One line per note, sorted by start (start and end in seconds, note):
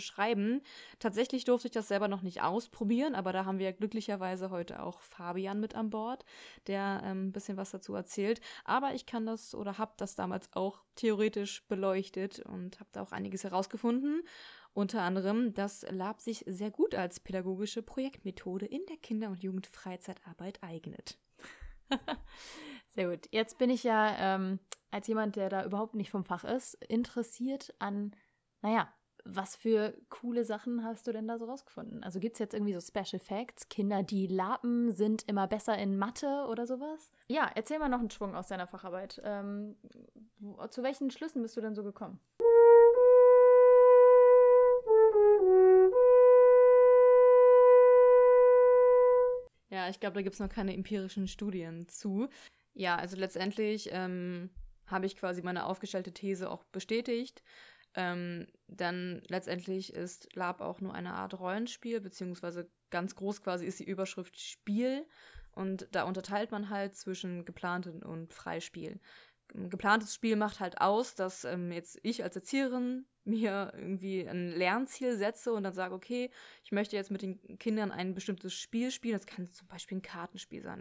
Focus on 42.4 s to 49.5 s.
42.40 42.94 A#4
42.94 44.83 B4
44.86 45.11 A4
45.11 45.38 G#4
45.38 45.92 F#4
45.92 49.43 B4